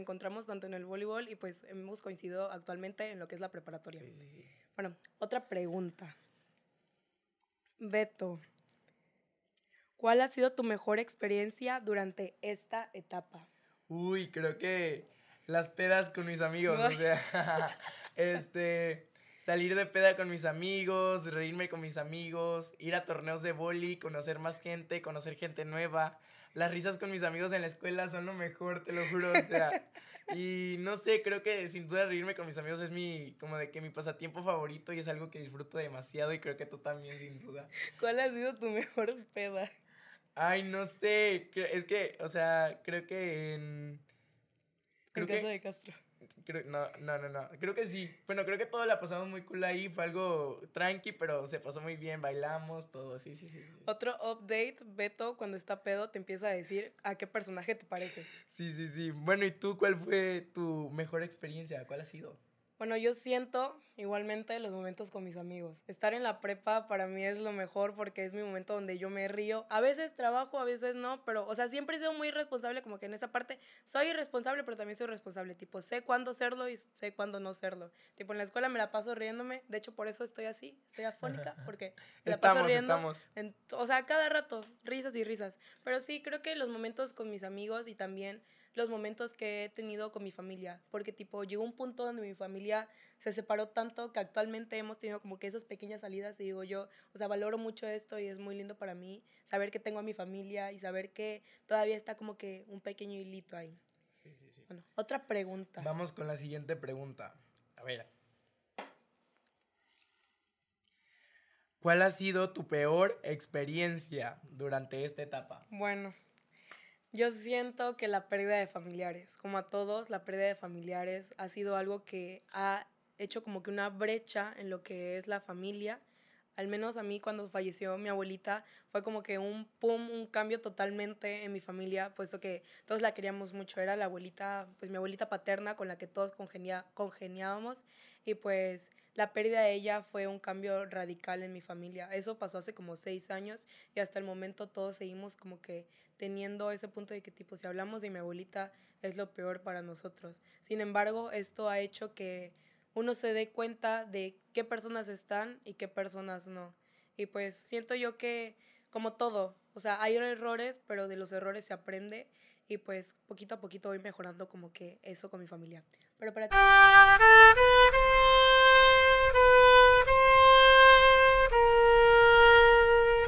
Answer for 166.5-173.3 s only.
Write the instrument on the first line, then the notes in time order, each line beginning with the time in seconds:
oboe
166.51 G4
167.19 A4
167.56 B4
167.92 C5
169.33 B4
170.06 C5
171.51 A#4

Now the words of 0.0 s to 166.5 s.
encontramos tanto en el voleibol y pues hemos coincidido actualmente en lo que es la preparatoria. Sí, sí, sí. Bueno, otra pregunta. Beto, ¿cuál ha sido tu mejor experiencia durante esta etapa? Uy, creo que las pedas con mis amigos, o sea, este salir de peda con mis amigos, reírme con mis amigos, ir a torneos de boli, conocer más gente, conocer gente nueva. Las risas con mis amigos en la escuela son lo mejor, te lo juro, o sea. y no sé, creo que sin duda reírme con mis amigos es mi, como de que mi pasatiempo favorito y es algo que disfruto demasiado y creo que tú también, sin duda. ¿Cuál ha sido tu mejor peda? Ay, no sé, es que, o sea, creo que en... Creo en casa de Castro no, no, no, no. Creo que sí. Bueno, creo que todo la pasamos muy cool ahí. Fue algo tranqui, pero se pasó muy bien. Bailamos, todo. Sí, sí, sí. Otro update, Beto, cuando está pedo, te empieza a decir a qué personaje te parece. Sí, sí, sí. Bueno, ¿y tú cuál fue tu mejor experiencia? ¿Cuál ha sido? Bueno, yo siento igualmente los momentos con mis amigos. Estar en la prepa para mí es lo mejor porque es mi momento donde yo me río. A veces trabajo, a veces no, pero, o sea, siempre he sido muy responsable, como que en esa parte soy irresponsable, pero también soy responsable. Tipo, sé cuándo serlo y sé cuándo no serlo. Tipo, en la escuela me la paso riéndome. De hecho, por eso estoy así, estoy afónica, porque me la paso riendo. Estamos. o sea, cada rato, risas y risas. Pero sí, creo que los momentos con mis amigos y también los momentos que he tenido con mi familia, porque tipo llegó un punto donde mi familia se separó tanto que actualmente hemos tenido como que esas pequeñas salidas y digo yo, o sea, valoro mucho esto y es muy lindo para mí saber que tengo a mi familia y saber que todavía está como que un pequeño hilito ahí. Sí, sí, sí. Bueno, otra pregunta. Vamos con la siguiente pregunta. A ver. ¿Cuál ha sido tu peor experiencia durante esta etapa? Bueno, yo siento que la pérdida de familiares, como a todos, la pérdida de familiares ha sido algo que ha hecho como que una brecha en lo que es la familia al menos a mí cuando falleció mi abuelita, fue como que un pum, un cambio totalmente en mi familia, puesto que todos la queríamos mucho. Era la abuelita, pues mi abuelita paterna con la que todos congenia, congeniábamos y pues la pérdida de ella fue un cambio radical en mi familia. Eso pasó hace como seis años y hasta el momento todos seguimos como que teniendo ese punto de que tipo, si hablamos de mi abuelita es lo peor para nosotros. Sin embargo, esto ha hecho que uno se dé cuenta de qué personas están y qué personas no. Y pues siento yo que, como todo, O sea, hay errores, pero de los errores se aprende y pues poquito a poquito voy mejorando como que eso con mi familia. Pero para